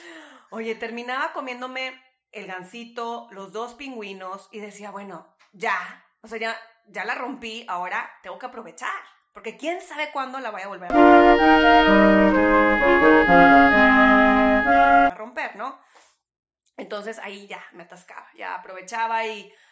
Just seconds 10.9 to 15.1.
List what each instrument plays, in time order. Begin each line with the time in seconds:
10.90 bassoon D4, clarinet F4, oboe A#4, flute F5
11.37 clarinet D#4, bassoon D#4, flute G5
11.62 flute F5
11.83 bassoon G3, flute D#5
12.30 bassoon G#3, oboe G#4, flute C5
12.78 bassoon C#3, clarinet F4, flute C#5
13.00 bassoon D#3, clarinet D#4
13.25 bassoon F3, clarinet C#4, flute F5
13.49 bassoon C#3
13.69 bassoon G#3, clarinet C4, flute D#5
14.63 bassoon C#4, clarinet C#4, flute F5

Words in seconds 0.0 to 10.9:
Oye, terminaba comiéndome el gansito, los dos pingüinos y decía, bueno, ya, o sea, ya, ya la rompí, ahora tengo que aprovechar, porque quién sabe cuándo la voy a volver